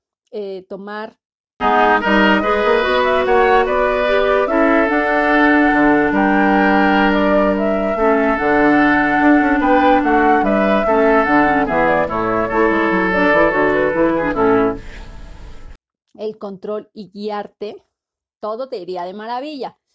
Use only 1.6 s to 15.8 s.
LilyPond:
<<
  \new Staff \with { instrumentName = "flute" } { \time 4/4 \tempo 4 = 146 gis'4 dis''2~ dis''8 e''8 | fis''4 d''2 e''4 | fis''2. g''4~ | g''4. d''4 e''4.~ |
e''8 fis''2. g''8~ | g''8 fis''4 e''2 fis''8~ | fis''8 e''8 d''8 cis''2~ cis''8 | d''4 cis''8 b'4. a'4 | }
  \new Staff \with { instrumentName = "oboe" } { \time 4/4 dis'4 ais'4 b'2 | cis''4 b'2 a'4~ | a'2. ais'4~ | ais'2.~ ais'8 a'8~ |
a'2.~ a'8 b'8~ | b'8 fis'4 b'4 a'4.~ | a'8 gis'4 e'4 a'4.~ | a'2~ a'8 gis'8 e'4 | }
  \new Staff \with { instrumentName = "clarinet" } { \time 4/4 b4 dis'4 gis'4 fis'4~ | fis'2 g'4 e'4 | d'1~ | d'2.~ d'8 cis'8~ |
cis'8 d'2.~ d'8~ | d'2~ d'8 cis'4 d'8 | cis'8 b4 a4 e'4. | d'8 e'8 fis'4 e'8. d'16 cis'4 | }
  \new Staff \with { instrumentName = "bassoon" } { \time 4/4 gis4 g4 gis8 ais8 b4 | ais4 b2 cis'4 | d'2 d4 g4~ | g2.~ g8 a8~ |
a8 d2 d'8 cis'8 b8~ | b8 a4 g4 a4 d8~ | d8 e4 a,4 a8 gis8 fis8~ | fis8 e8 d4 e4 a,4 | }
>>